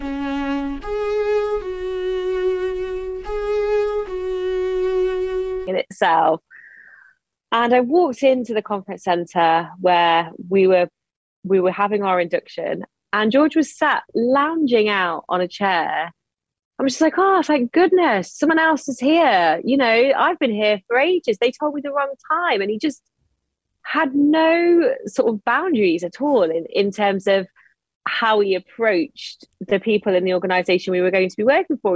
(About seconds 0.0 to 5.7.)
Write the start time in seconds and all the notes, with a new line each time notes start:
0.00 C#4
0.82 G#4
1.61 F#4
3.24 G#4
4.07 F#4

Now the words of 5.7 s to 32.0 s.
in itself. And I walked into the conference center where we were we were having our induction, and George was sat lounging out on a chair. I'm just like, oh, thank goodness, someone else is here. You know, I've been here for ages. They told me the wrong time. And he just had no sort of boundaries at all in, in terms of how he approached the people in the organization we were going to be working for.